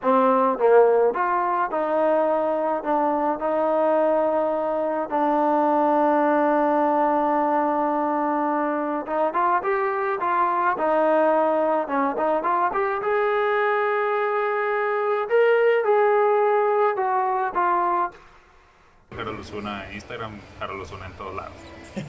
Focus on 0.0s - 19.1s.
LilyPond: \new Staff \with { instrumentName = "trombone" } { \time 4/4 \tempo 4 = 106 c'4 ais4 f'4 dis'4~ | dis'4 d'4 dis'2~ | dis'4 d'2.~ | d'1 |
dis'8 f'8 g'4 f'4 dis'4~ | dis'4 cis'8 dis'8 f'8 g'8 gis'4~ | gis'2. ais'4 | gis'2 fis'4 f'4 | }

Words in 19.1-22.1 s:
Harold Osuna en Instagram, Harold Osuna en todos lados.